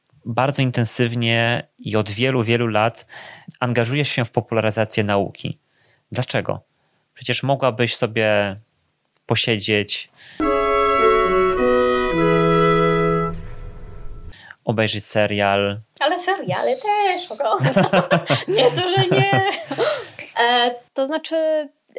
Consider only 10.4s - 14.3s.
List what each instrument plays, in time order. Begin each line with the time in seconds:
10.40 tuba C#4, clarinet G#4, viola C#5, oboe E5
10.97 tuba A3, clarinet F#4
11.25 tuba F#3
11.56 tuba B3, viola B4, oboe D#5
12.10 tuba E3
12.16 clarinet G#4, oboe E5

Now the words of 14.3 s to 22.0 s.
obejrzeć serial. Ale seriale też oglądam. nie to, że nie. E, to znaczy,